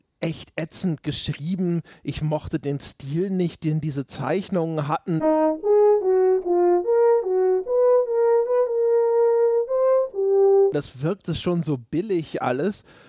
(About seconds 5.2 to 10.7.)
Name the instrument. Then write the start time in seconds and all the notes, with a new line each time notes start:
horn
5.20 D#4
5.63 G#4
6.01 F#4
6.44 F4
6.84 A#4
7.23 F#4
7.66 B4
8.06 A#4
8.46 B4
8.66 A#4
9.67 C5
10.13 G4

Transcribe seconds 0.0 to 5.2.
echt ätzend geschrieben. Ich mochte den Stil nicht, den diese Zeichnungen hatten.